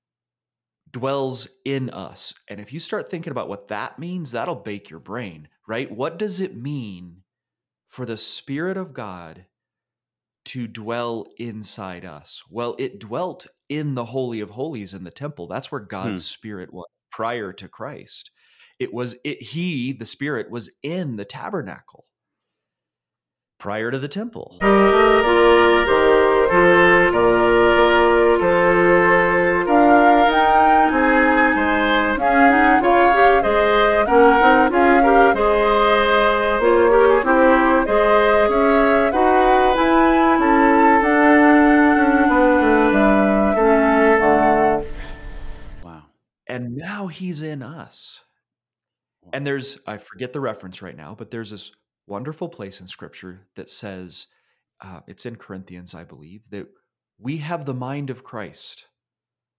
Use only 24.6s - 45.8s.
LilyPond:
<<
  \new Staff \with { instrumentName = "flute" } { \time 4/4 \tempo 4 = 95 dis''4 d''4 c''2 | d''2 c''2 | f''4 g''4 gis''2 | f''8 fis''8 f''4 dis''4 fis''4 |
f''4 dis''2 cis''4 | c''4 dis''4 e''4 fis''4 | gis''4 a''4 fis''2~ | fis''4 e''2 fis''4 | }
  \new Staff \with { instrumentName = "oboe" } { \time 4/4 ais'2. a'4 | ais'2 a'2 | ais'2 gis'4 c''4 | gis'4 cis''4 c''4 ais'4 |
gis'8 ais'8 c''2~ c''8 ais'16 gis'16 | g'4 c''4 cis''4 b'4~ | b'4 a'2. | b'2 a'2 | }
  \new Staff \with { instrumentName = "clarinet" } { \time 4/4 g'4 f'4 g'4 f'4~ | f'1~ | f'4 dis'2. | cis'8 dis'8 f'8 g'8 gis'4 cis'8 dis'8 |
f'8 g'8 gis'2 f'8 g'8 | e'4 gis'2 fis'4 | e'2 d'2~ | d'2 cis'4 a4 | }
  \new Staff \with { instrumentName = "bassoon" } { \time 4/4 g8 a8 ais4 dis4 f4 | ais,4 ais4 f2 | d'4 dis'4 c'4 gis4 | cis'4 cis4 gis4 ais8 c'8 |
cis'4 gis2 ais4 | c'4 gis4 cis'4 dis'4 | e'4 cis'4 d'4. cis'8 | b8 a8 g4 a4 d4 | }
>>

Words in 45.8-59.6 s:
Wow. And now he's in us. Wow. And there's, I forget the reference right now, but there's this wonderful place in scripture that says, uh, it's in Corinthians, I believe, that we have the mind of Christ